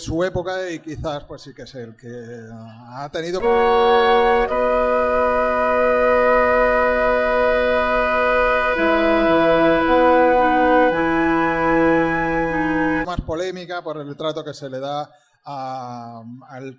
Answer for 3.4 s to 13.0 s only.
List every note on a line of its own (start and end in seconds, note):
3.40 4.47 A#3
3.40 8.75 F#4
3.40 4.48 C#5
3.40 4.46 F#5
4.46 8.76 B3
4.46 13.05 B4
4.46 8.75 D#5
8.75 9.27 G#3
8.75 10.35 E4
8.75 9.83 E5
9.27 9.81 E3
9.85 10.91 B3
9.85 10.90 F#5
10.37 10.90 D#4
10.90 13.05 E3
10.90 12.48 E4
10.90 13.05 G#5
12.48 13.02 D#4